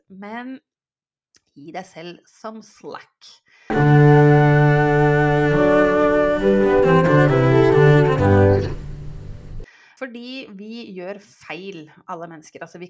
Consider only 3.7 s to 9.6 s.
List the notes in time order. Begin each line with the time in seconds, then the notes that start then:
3.70 D3 D4 A4 F#5
5.51 F#3 D5
6.40 G3 G4 B4
6.62 B3
6.83 E3 C4 C5
7.05 D3 D4 F#4
7.27 C3 E4 G4 B4
7.50 A4
7.73 D3 D4
7.95 F#4
8.07 C4
8.16 G2 B3 D4 G4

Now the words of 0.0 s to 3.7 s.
men gi deg selv som slack.